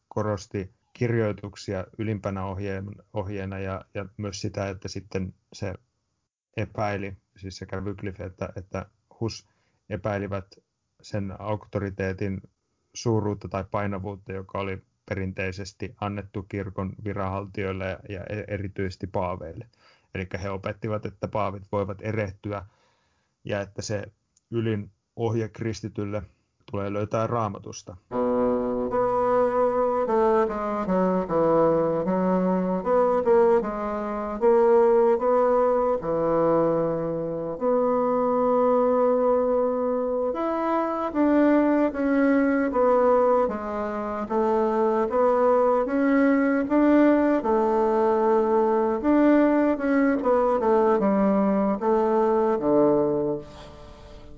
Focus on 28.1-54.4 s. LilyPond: \new Staff \with { instrumentName = "bassoon" } { \time 4/4 \tempo 4 = 76 b,4 b4. a8 gis8 fis8 | e4 fis4 b8 ais8 gis4 | ais4 b4 e2 | b2.~ b8 e'8~ |
e'8 d'4 cis'4 b4 gis8~ | gis8 a4 b4 cis'4 d'8~ | d'8 a2 d'4 cis'8 | b8 a8 g4 a4 d4 | }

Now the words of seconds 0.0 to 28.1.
korosti kirjoituksia ylimpänä ohjeena ja, ja myös sitä, että sitten se epäili, siis sekä Wycliffe että, että Hus epäilivät sen auktoriteetin suuruutta tai painavuutta, joka oli perinteisesti annettu kirkon viranhaltijoille ja erityisesti paaveille. Eli he opettivat, että paavit voivat erehtyä ja että se ylin ohje kristitylle tulee löytää raamatusta.